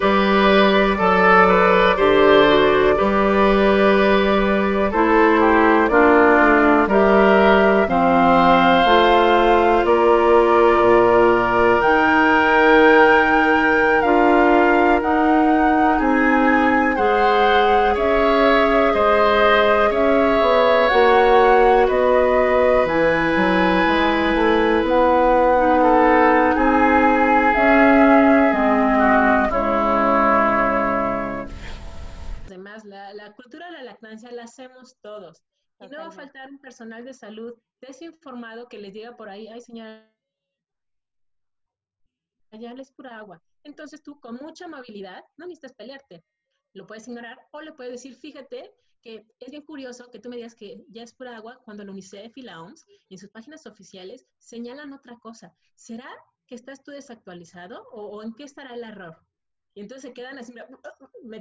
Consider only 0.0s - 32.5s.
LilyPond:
<<
  \new Staff \with { instrumentName = "flute" } { \time 4/4 \tempo 4 = 61 d''1~ | d''4 c''4 d''4 e''4 | f''2 d''2 | g''2~ g''16 f''4 fis''8.~ |
fis''16 gis''4 fis''4 e''4 dis''8.~ | dis''16 e''4 fis''4 dis''4 gis''8.~ | gis''4~ gis''16 fis''4.~ fis''16 gis''4 | e''4 dis''4 cis''2 | }
  \new Staff \with { instrumentName = "oboe" } { \time 4/4 b'4 a'8 b'8 c''4 b'4~ | b'4 a'8 g'8 f'4 ais'4 | c''2 ais'2~ | ais'1~ |
ais'16 gis'4 c''4 cis''4 c''8.~ | c''16 cis''2 b'4.~ b'16~ | b'2~ b'16 a'8. gis'4~ | gis'4. fis'8 e'2 | }
  \new Staff \with { instrumentName = "clarinet" } { \time 4/4 g'4 a'4 g'8 fis'8 g'4~ | g'4 e'4 d'4 g'4 | c'4 f'2. | dis'2~ dis'16 f'4 dis'8.~ |
dis'4~ dis'16 gis'2~ gis'8.~ | gis'4~ gis'16 fis'2 e'8.~ | e'2 dis'2 | cis'4 c'4 gis2 | }
  \new Staff \with { instrumentName = "bassoon" } { \time 4/4 g4 fis4 d4 g4~ | g4 a4 ais8 a8 g4 | f4 a4 ais4 ais,4 | dis2~ dis16 d'4 dis'8.~ |
dis'16 c'4 gis4 cis'4 gis8.~ | gis16 cis'8 b8 ais4 b4 e8 fis16~ | fis16 gis8 a8 b4.~ b16 c'4 | cis'4 gis4 cis2 | }
>>